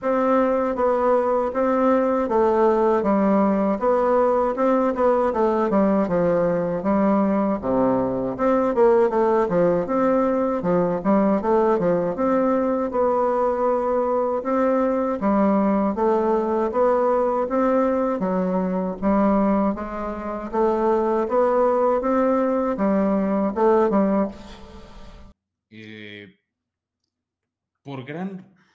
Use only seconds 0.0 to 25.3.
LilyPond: \new Staff \with { instrumentName = "bassoon" } { \time 4/4 \tempo 4 = 79 c'4 b4 c'4 a4 | g4 b4 c'8 b8 a8 g8 | f4 g4 c4 c'8 ais8 | a8 f8 c'4 f8 g8 a8 f8 |
c'4 b2 c'4 | g4 a4 b4 c'4 | fis4 g4 gis4 a4 | b4 c'4 g4 a8 g8 | }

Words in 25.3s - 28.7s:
Eh, por, gran,